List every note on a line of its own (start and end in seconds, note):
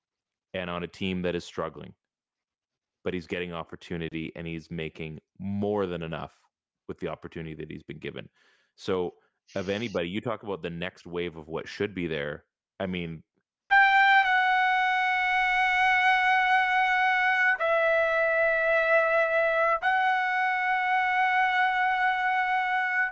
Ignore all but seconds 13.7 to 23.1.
13.70 14.24 G5
14.24 17.57 F#5
17.58 19.81 E5
19.82 23.12 F#5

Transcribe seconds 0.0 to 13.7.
and on a team that is struggling. But he's getting opportunity and he's making more than enough with the opportunity that he's been given. So, of anybody, you talk about the next wave of what should be there. I mean,